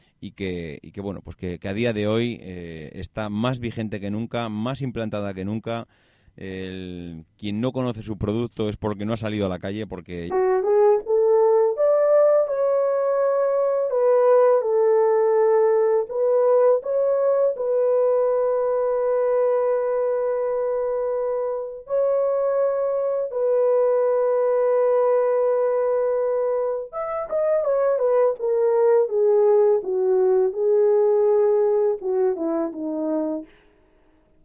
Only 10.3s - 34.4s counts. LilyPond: \new Staff \with { instrumentName = "horn" } { \time 4/4 \tempo 4 = 83 fis'8 gis'8 a'4 d''4 cis''4~ | cis''4 b'4 a'2 | b'4 cis''4 b'2~ | b'1 |
cis''2 b'2~ | b'2. e''8 dis''8 | cis''8 b'8 ais'4 gis'4 fis'4 | gis'2 fis'8 e'8 dis'4 | }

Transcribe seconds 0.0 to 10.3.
y que, y que bueno, pues que, que, a día de hoy eh, está más vigente que nunca, más implantada que nunca. El, quien no conoce su producto es porque no ha salido a la calle, porque